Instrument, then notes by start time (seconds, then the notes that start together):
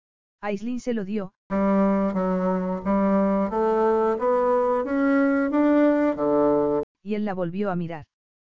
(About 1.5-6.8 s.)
bassoon
1.50 G3
2.13 F#3
2.85 G3
3.50 A3
4.18 B3
4.84 C#4
5.50 D4
6.15 D3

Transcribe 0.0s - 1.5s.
Aislin se lo dio,